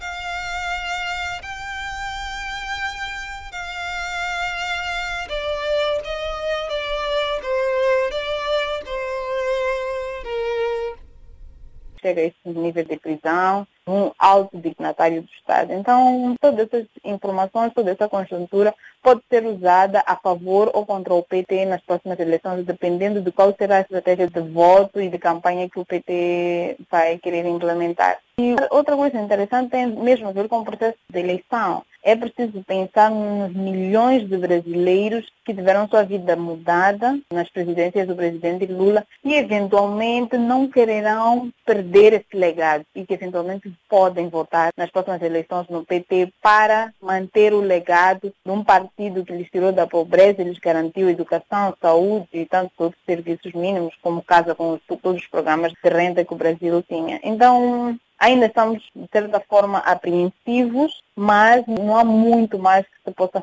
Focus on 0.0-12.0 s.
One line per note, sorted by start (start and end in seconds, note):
0.00 1.41 F5
1.42 3.51 G5
3.51 5.28 F5
5.29 5.99 D5
6.04 6.69 D#5
6.69 7.39 D5
7.42 8.10 C5
8.10 8.81 D5
8.85 10.24 C5
10.24 10.94 A#4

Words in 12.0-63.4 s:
chega a esses níveis de prisão, um alto dignatário do Estado. Então, todas essas informações, toda essa conjuntura pode ser usada a favor ou contra o PT nas próximas eleições, dependendo de qual será a estratégia de voto e de campanha que o PT vai querer implementar. E outra coisa interessante tem mesmo a ver com o processo de eleição. É preciso pensar nos milhões de brasileiros que tiveram sua vida mudada nas presidências do presidente Lula e eventualmente não quererão perder esse legado e que eventualmente podem votar nas próximas eleições no PT para manter o legado de um partido que lhes tirou da pobreza e lhes garantiu educação, saúde e tantos outros serviços mínimos, como casa com todos os programas de renda que o Brasil tinha. Então, Ainda estamos, de certa forma, apreensivos, mas não há muito mais que se possa